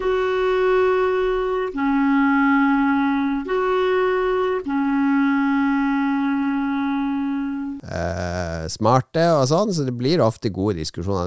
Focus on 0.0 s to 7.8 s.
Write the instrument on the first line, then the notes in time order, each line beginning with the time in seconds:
clarinet
0.00 F#4
1.73 C#4
3.45 F#4
4.65 C#4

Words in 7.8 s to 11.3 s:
eh, smarte og sånn, så det blir ofte gode diskusjoner.